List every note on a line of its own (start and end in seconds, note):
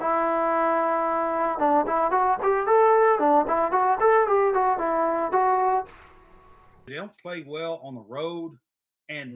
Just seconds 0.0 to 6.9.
0.00 1.58 E4
1.58 1.85 D4
1.86 2.11 E4
2.11 2.37 F#4
2.42 2.67 G4
2.67 3.19 A4
3.19 3.45 D4
3.47 3.71 E4
3.71 3.98 F#4
4.00 4.27 A4
4.27 4.53 G4
4.53 4.78 F#4
4.78 5.32 E4
5.32 5.85 F#4